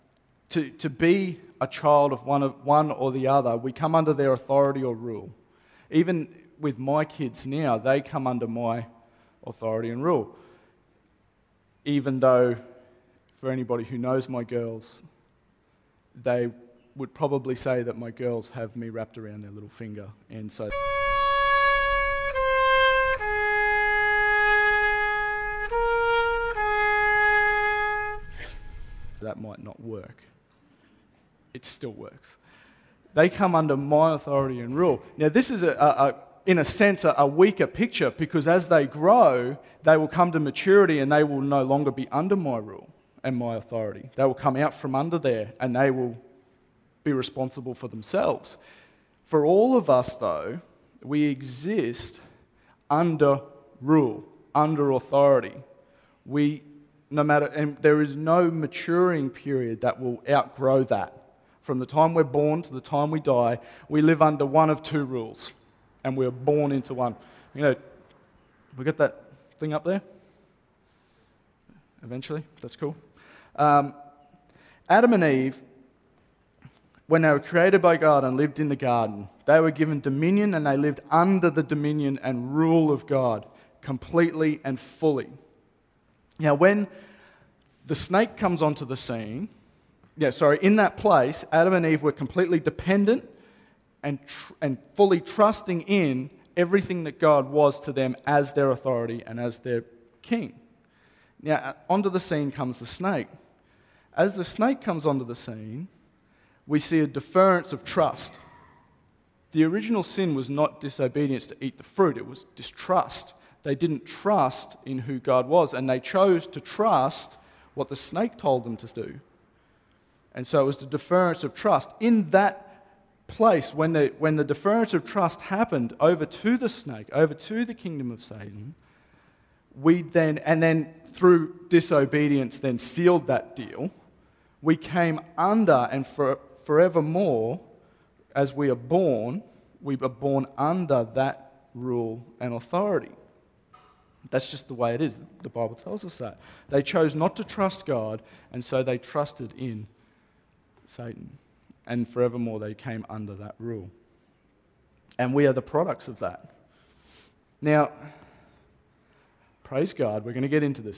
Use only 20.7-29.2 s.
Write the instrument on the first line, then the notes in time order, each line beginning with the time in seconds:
oboe
20.70 C#5
22.33 C5
23.19 G#4
25.70 A#4
26.55 G#4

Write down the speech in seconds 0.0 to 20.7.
to, to be a child of one, of one or the other, we come under their authority or rule. Even with my kids now, they come under my authority and rule even though, for anybody who knows my girls, they would probably say that my girls have me wrapped around their little finger, and so